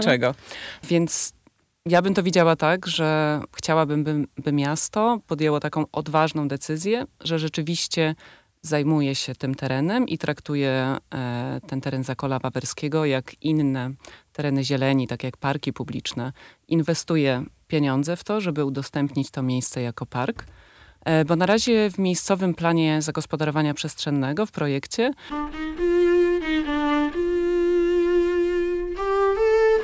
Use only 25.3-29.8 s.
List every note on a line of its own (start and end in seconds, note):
25.30 25.51 D4
25.53 25.75 D#4
25.78 26.41 F4
26.41 26.63 D#4
26.65 27.10 D4
27.13 28.95 F4
28.96 29.36 G4
29.36 29.81 A4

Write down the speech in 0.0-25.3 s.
niczego. Więc ja bym to widziała tak, że chciałabym, by, by miasto podjęło taką odważną decyzję, że rzeczywiście zajmuje się tym terenem i traktuje e, ten teren Zakola Wawerskiego jak inne tereny zieleni, tak jak parki publiczne. Inwestuje pieniądze w to, żeby udostępnić to miejsce jako park. E, Bo na razie w miejscowym planie zagospodarowania przestrzennego w projekcie